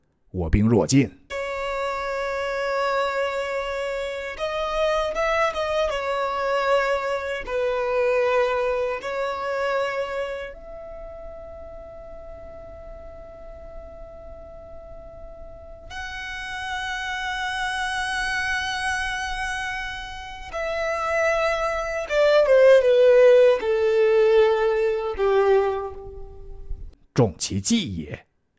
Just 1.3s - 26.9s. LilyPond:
\new Staff \with { instrumentName = "violin" } { \time 4/4 \tempo 4 = 78 cis''1 | dis''4 e''8 dis''8 cis''2 | b'2 cis''2 | e''1~ |
e''2. fis''4~ | fis''1~ | fis''4 e''2 d''8 c''8 | b'4 a'2 g'4 | }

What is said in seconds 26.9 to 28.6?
中其计也。